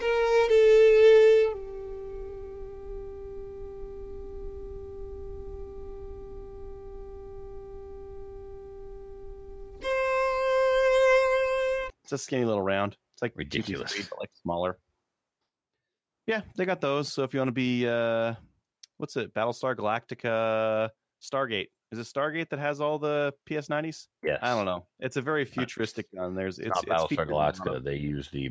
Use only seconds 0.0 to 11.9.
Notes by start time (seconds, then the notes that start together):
0.00 A#4
0.49 A4
1.52 G4
9.82 C5